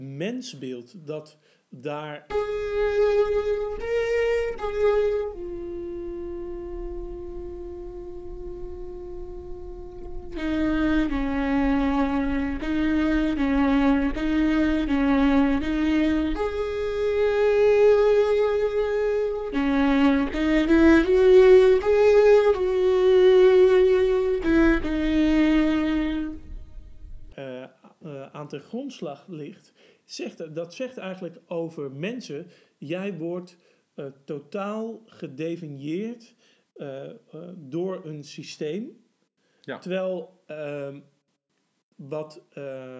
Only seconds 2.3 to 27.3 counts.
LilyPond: \new Staff \with { instrumentName = "viola" } { \time 4/4 \tempo 4 = 80 gis'2 ais'4 gis'4 | f'1~ | f'2~ f'8. dis'4 cis'16~ | cis'4.~ cis'16 dis'4 cis'4 dis'16~ |
dis'8. cis'4 dis'4 gis'4~ gis'16~ | gis'2. cis'4 | dis'8 e'8 fis'4 gis'4 fis'4~ | fis'4. e'8 dis'2 | }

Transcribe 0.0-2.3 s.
mensbeeld dat daar